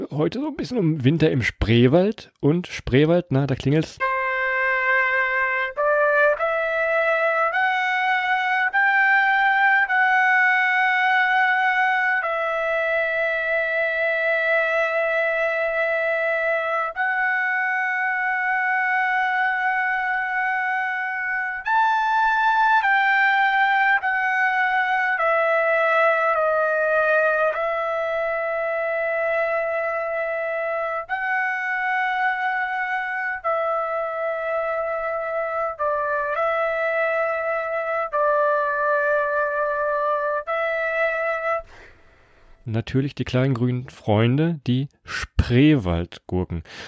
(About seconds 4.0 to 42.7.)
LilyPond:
\new Staff \with { instrumentName = "trumpet" } { \time 4/4 \tempo 4 = 51 c''4. d''8 e''4 fis''4 | g''4 fis''2 e''4~ | e''2. fis''4~ | fis''2. a''4 |
g''4 fis''4 e''4 dis''4 | e''2. fis''4~ | fis''4 e''2 d''8 e''8~ | e''4 d''2 e''4 | }